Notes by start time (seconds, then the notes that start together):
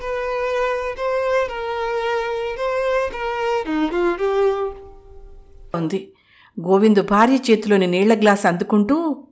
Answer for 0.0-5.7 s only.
0.00 B4
0.96 C5
1.48 A#4
2.56 C5
3.12 A#4
3.65 D#4
3.91 F4
4.18 G4